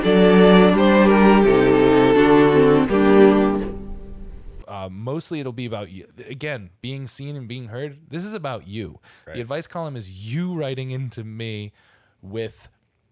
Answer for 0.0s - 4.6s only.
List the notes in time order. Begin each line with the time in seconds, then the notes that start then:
0.00 F#3 D4 A4 D5
0.72 G3 G4 C5
1.07 A#4
1.44 C3 D#4 A4
2.13 D3 D4 F#4
2.52 C4
2.88 G3 A#3 D4 G4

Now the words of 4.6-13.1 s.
Uh, mostly it'll be about you. Again, being seen and being heard. This is about you. Right. The advice column is you writing into me with